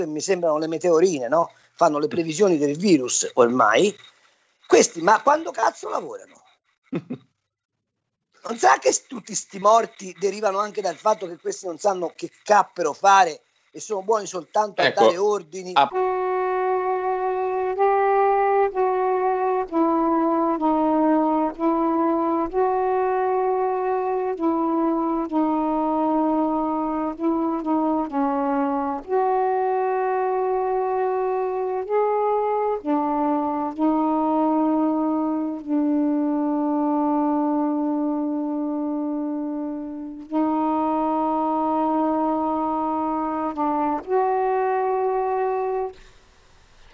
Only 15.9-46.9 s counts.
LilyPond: \new Staff \with { instrumentName = "saxophone" } { \time 4/4 \tempo 4 = 64 fis'2 g'4 fis'4 | e'4 dis'4 e'4 fis'4~ | fis'4 e'4 dis'2 | e'8 dis'8 cis'4 fis'2~ |
fis'4 gis'4 d'4 dis'4~ | dis'4 d'2.~ | d'2 dis'2~ | dis'4. d'8 fis'2 | }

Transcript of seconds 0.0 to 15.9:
che mi sembrano le meteorine, no? Fanno le previsioni del virus ormai. Questi, ma quando cazzo lavorano? Non sa che tutti sti morti derivano anche dal fatto che questi non sanno che cappero fare e sono buoni soltanto ecco, a dare ordini